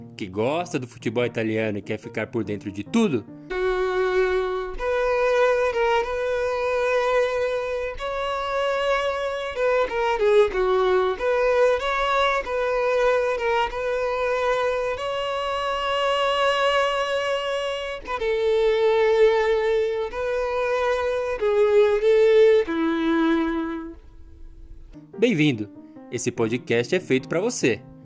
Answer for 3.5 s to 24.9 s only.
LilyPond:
\new Staff \with { instrumentName = "violin" } { \time 4/4 \tempo 4 = 94 fis'2 b'4. ais'8 | b'2. cis''4~ | cis''4. b'8 ais'8 gis'8 fis'4 | b'4 cis''4 b'4. ais'8 |
b'2 cis''2~ | cis''2~ cis''8. b'16 a'4~ | a'2 b'2 | gis'4 a'4 e'2 | }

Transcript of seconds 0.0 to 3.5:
que gosta do futebol italiano e quer ficar por dentro de tudo,